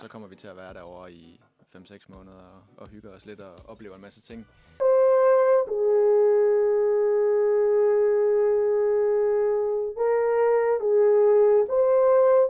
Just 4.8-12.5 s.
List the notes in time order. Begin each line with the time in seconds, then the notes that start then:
4.80 C5
5.67 G#4
9.96 A#4
10.80 G#4
11.68 C5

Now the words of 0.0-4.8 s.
så kommer vi til at være derovre i 5-6 måneder og, og hygge os lidt og oplever en masse ting.